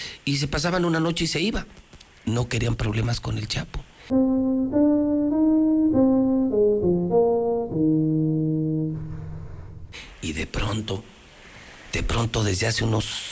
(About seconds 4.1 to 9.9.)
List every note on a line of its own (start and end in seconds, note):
4.10 4.70 C4
4.72 5.30 D4
5.30 5.90 D#4
5.93 6.51 C4
6.51 6.81 G#3
6.82 7.09 F3
7.09 7.69 A#3
7.71 8.91 D#3